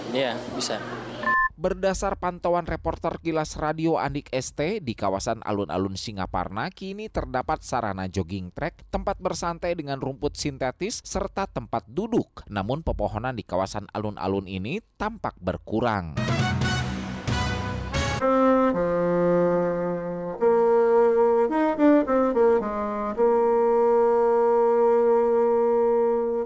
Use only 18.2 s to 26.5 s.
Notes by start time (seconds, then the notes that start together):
18.20 C4
18.73 F3
20.39 A#3
21.49 D#4
21.77 D4
22.06 C4
22.33 A#3
22.60 G#3
23.15 A#3